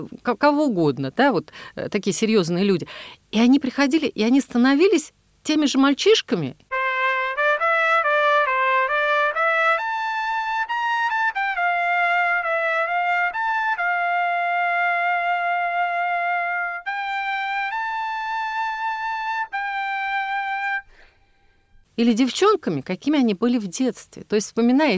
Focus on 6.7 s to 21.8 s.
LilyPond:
\new Staff \with { instrumentName = "trumpet" } { \time 4/4 \tempo 4 = 136 c''4. d''8 e''4 d''4 | c''4 d''4 e''4 a''4~ | a''4 ais''4 a''8 g''8 f''4~ | f''4 e''4 f''4 a''4 |
f''1~ | f''2. g''4~ | g''4 a''2.~ | a''4 g''2. | }